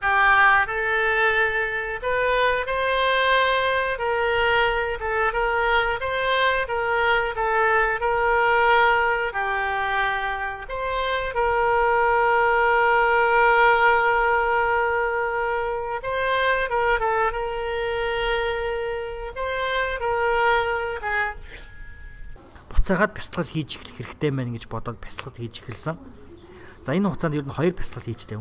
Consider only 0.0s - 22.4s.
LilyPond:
\new Staff \with { instrumentName = "oboe" } { \time 4/4 \tempo 4 = 90 g'4 a'2 b'4 | c''2 ais'4. a'8 | ais'4 c''4 ais'4 a'4 | ais'2 g'2 |
c''4 ais'2.~ | ais'1 | c''4 ais'8 a'8 ais'2~ | ais'4 c''4 ais'4. gis'8 | }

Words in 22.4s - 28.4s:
буцаагаад бясалгал хийж эхлэх хэрэгтэй байна гэж бодоод бясалгал хийж эхэлсэн. За энэ хугацаанд ер нь хоёр бясалгал хийжтэй.